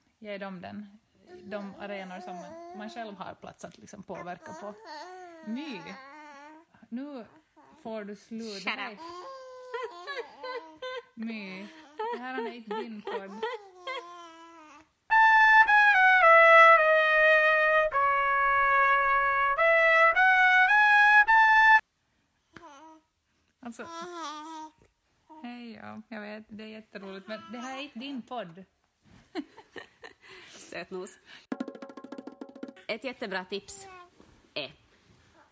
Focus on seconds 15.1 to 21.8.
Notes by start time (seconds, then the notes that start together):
15.10 A5
15.66 G#5
15.94 F#5
16.22 E5
16.77 D#5
17.92 C#5
19.57 E5
20.15 F#5
20.68 G#5
21.27 A5